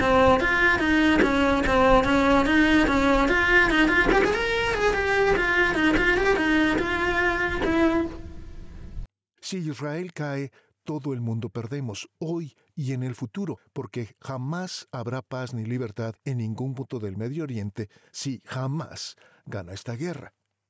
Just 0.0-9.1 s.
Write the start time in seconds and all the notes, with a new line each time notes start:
0.00 C4
0.40 F4
0.78 D#4
1.22 C#4
1.66 C4
2.04 C#4
2.45 D#4
2.87 C#4
3.28 F4
3.70 D#4
3.88 F4
4.12 G4
4.24 G#4
4.34 A#4
4.74 G#4
4.94 G4
5.36 F4
5.74 D#4
5.97 F4
6.17 G4
6.36 D#4
6.78 F4
7.64 E4